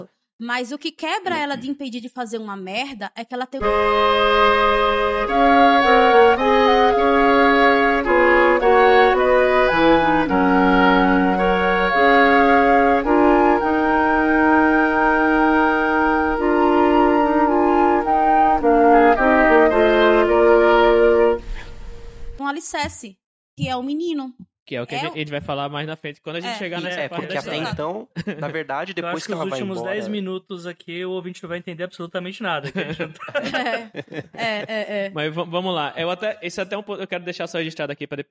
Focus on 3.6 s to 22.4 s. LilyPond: <<
  \new Staff \with { instrumentName = "flute" } { \time 4/4 \tempo 4 = 108 dis''2. f''4 | fis''4 gis''8 fis''8 f''2 | cis''4 fis''4 dis''4 gis''4 | fis''2. f''4~ |
f''4 gis''4 g''2~ | g''2. ais''4~ | ais''4 gis''4 g''4 f''4 | dis''2 d''2 | }
  \new Staff \with { instrumentName = "oboe" } { \time 4/4 c''2. cis''4~ | cis''4 dis''4 cis''2 | gis'4 cis''4 b'2 | ais'2 cis''2~ |
cis''4 ais'2.~ | ais'1~ | ais'2.~ ais'8 gis'8 | g'4 c''4 ais'2 | }
  \new Staff \with { instrumentName = "clarinet" } { \time 4/4 gis'1 | ais'4 gis'2. | f'4 fis'2 e'8 dis'8 | cis'2 ais'4 gis'4~ |
gis'4 f'4 dis'2~ | dis'2. f'4~ | f'8 dis'8 f'4 dis'4 d'4 | dis'4 f'2. | }
  \new Staff \with { instrumentName = "bassoon" } { \time 4/4 gis2. cis'4 | c'8 ais8 c'4 cis'2 | b4 ais4 b4 e4 | fis2. cis'4~ |
cis'4 d'4 dis'2~ | dis'2. d'4~ | d'2 dis'4 ais4 | c'8 ais8 a4 ais2 | }
>>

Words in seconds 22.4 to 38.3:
um alicerce, que é o menino. Que é o que É a, gente, a gente vai falar mais na frente, quando a gente É. chegar nessa É, parte porque da até história. então, na verdade, Eu depois acho que que ela vai últimos embora... 10 minutos aqui o ouvinte não vai entender absolutamente nada. que a gente não tá- É, é, é. é. Mas va- vamos lá. Eu até, esse é até um ponto, eu quero deixar só registrado aqui pra de-